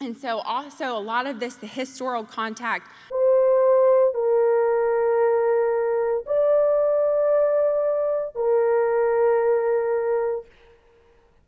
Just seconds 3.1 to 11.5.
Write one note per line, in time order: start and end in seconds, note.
3.10 4.14 C5
4.14 6.24 A#4
6.26 8.35 D5
8.35 10.45 A#4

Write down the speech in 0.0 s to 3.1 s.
and so, also, a lot of this, the historical contact